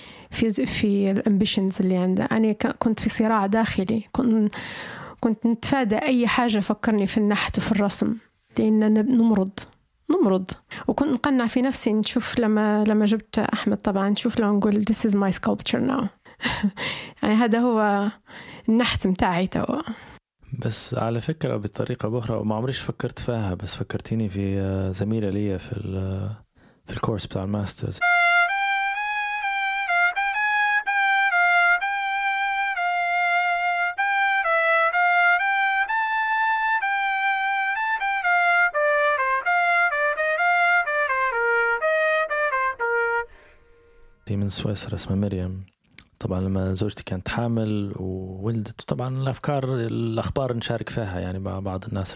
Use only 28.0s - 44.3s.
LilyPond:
\new Staff \with { instrumentName = "trumpet" } { \time 4/4 \tempo 4 = 126 f''4 g''4 gis''4 g''4 | f''8 g''8 gis''4 g''4 f''4 | g''2 f''2~ | f''8 g''4 e''4 f''4 g''8~ |
g''8 a''2 g''4.~ | g''8 a''8 g''8 f''4 d''4 c''8 | f''4 d''8 dis''8 f''4 d''8 c''8 | ais'4 dis''4 d''8 c''8 ais'4 | }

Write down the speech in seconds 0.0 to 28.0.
في في الامبيشنز اللي عنده أنا ك- كنت في صراع داخلي كنت كنت نتفادى أي حاجة فكرني في النحت وفي الرسم نب- نمرض نمرض. وكنت نقنع في نفسي نشوف لما لما جبت أحمد طبعا نشوف لو نقول this is my sculpture now. يعني هذا هو النحت متاعي توا. بس على فكرة بطريقة بأخرى ما عمريش فكرت فيها بس فكرتيني في آه، زميلة لي في ال- في ال course بتاع ال masters.